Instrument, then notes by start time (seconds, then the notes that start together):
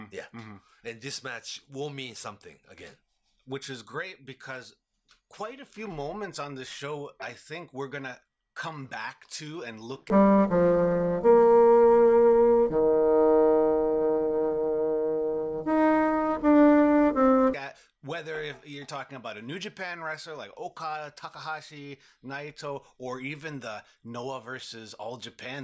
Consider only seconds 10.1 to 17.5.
bassoon
10.10 G3
10.49 F3
11.22 A#3
12.69 D#3
15.65 D#4
16.42 D4
17.14 C4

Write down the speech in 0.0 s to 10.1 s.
Yeah, and this match will mean something again. which is great because quite a few moments on the show I think we're gonna come back to and look